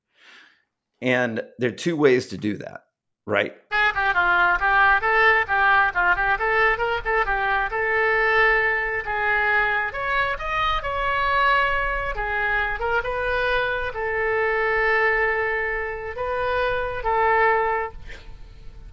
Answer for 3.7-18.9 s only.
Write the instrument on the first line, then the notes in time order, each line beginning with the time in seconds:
oboe
3.71 G#4
3.94 G4
4.14 F4
4.59 G4
5.01 A4
5.47 G4
5.94 F4
6.15 G4
6.38 A4
6.77 A#4
7.05 A4
7.25 G4
7.70 A4
9.05 G#4
9.92 C#5
10.38 D#5
10.82 C#5
12.15 G#4
12.79 A#4
13.03 B4
13.93 A4
16.16 B4
17.03 A4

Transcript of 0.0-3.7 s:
And there are two ways to do that, right?